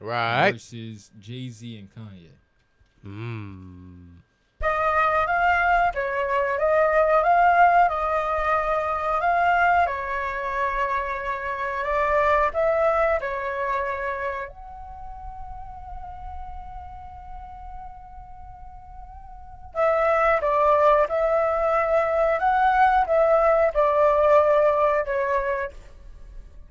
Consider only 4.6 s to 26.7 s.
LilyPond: \new Staff \with { instrumentName = "flute" } { \time 4/4 \tempo 4 = 91 dis''4 f''4 cis''4 dis''4 | f''4 dis''2 f''4 | cis''2. d''4 | e''4 cis''2 fis''4~ |
fis''1~ | fis''2. e''4 | d''4 e''2 fis''4 | e''4 d''2 cis''4 | }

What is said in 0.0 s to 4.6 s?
Right. versus Jay Z and Kanye. Hmm.